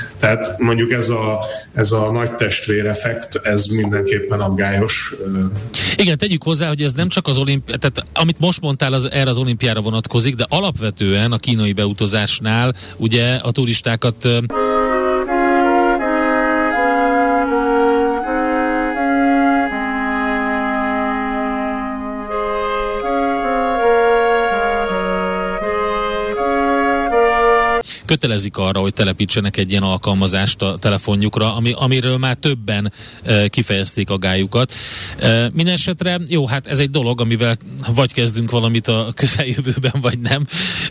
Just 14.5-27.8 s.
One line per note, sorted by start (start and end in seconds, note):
14.50 15.25 C4
14.50 15.25 D#4
14.50 14.88 G#4
14.50 15.24 D#5
14.88 15.25 F#4
15.25 15.99 C#4
15.25 16.01 F4
15.25 15.63 G#4
15.25 15.99 F5
15.63 15.98 A#4
15.98 16.73 C4
15.98 16.75 D#4
15.98 17.46 G#4
15.98 16.71 D#5
16.71 17.48 B3
16.71 18.22 C#4
16.71 17.45 F5
17.46 18.23 A#3
17.46 18.20 A#4
17.46 18.94 F#5
18.22 18.94 C4
18.22 18.96 D#4
18.22 22.29 G#4
18.94 19.68 C#4
18.94 19.67 C#4
18.94 19.68 F5
19.67 23.02 G#3
19.67 22.26 C4
19.67 23.00 D#5
22.27 23.74 G#4
22.27 23.03 C5
23.00 23.39 C#4
23.00 25.61 C#5
23.00 24.85 F5
23.42 23.79 C4
23.74 25.59 A#4
23.80 24.50 A#3
24.50 24.87 G#3
24.85 25.60 F#3
24.85 26.34 D#5
25.60 26.34 G#3
25.60 27.09 G#4
25.60 26.35 C5
26.35 27.10 C#4
26.35 27.10 C#5
26.35 27.81 F5
27.09 27.81 A#3
27.09 27.81 A#4
27.09 27.81 D5